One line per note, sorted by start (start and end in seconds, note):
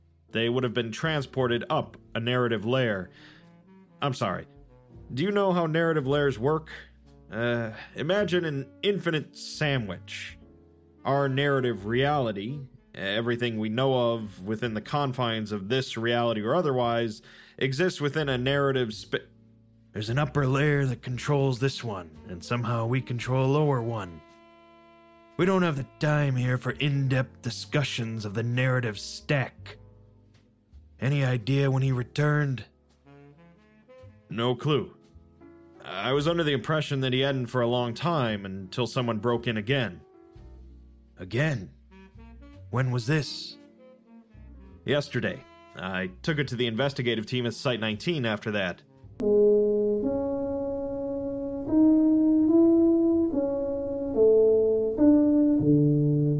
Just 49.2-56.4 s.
49.20 50.02 G#3
50.02 51.66 C#4
51.68 52.48 D#4
52.48 53.30 E4
53.32 54.14 C#4
54.14 54.96 A3
54.97 55.58 D4
55.59 56.39 D3